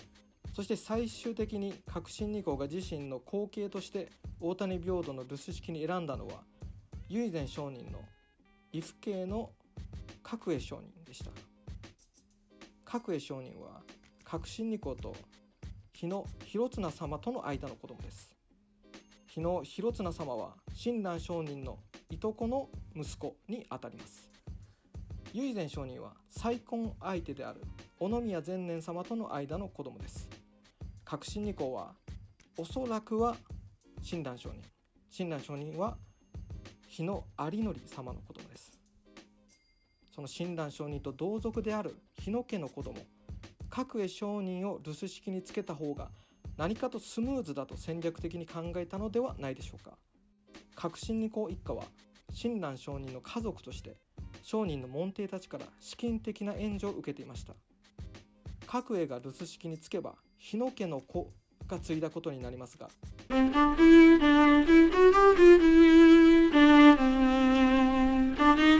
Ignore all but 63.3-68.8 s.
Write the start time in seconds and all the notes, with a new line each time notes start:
63.30 C4
63.53 D4
63.77 E4
64.20 D4
64.67 E4
64.92 F#4
65.13 G4
65.37 F4
65.59 E4
66.52 D4
66.96 C4
68.38 D4
68.57 D#4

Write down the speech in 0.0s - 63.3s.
そして最終的に革新二皇が自身の後継として大谷平等の留守式に選んだのは唯前上人の伊父系の角栄上人でした。角栄上人は革新二皇と日野広綱様との間の子供です。日野広綱様は親鸞上人のいとこの息子にあたります。唯前上人は再婚相手である小宮前年様との間の子供です。革新二皇はおそらくは親鸞上人親鸞上人は日野有則様の子供です。その親鸞上人と同族である日野家の子供角栄上人を留守式につけた方が何かとスムーズだと戦略的に考えたのではないでしょうか。革新二皇一家は親鸞上人の家族として商人の門弟たちから資金的な援助を受けていました。角栄が留守式につけば日野家の子が継いだことになりますが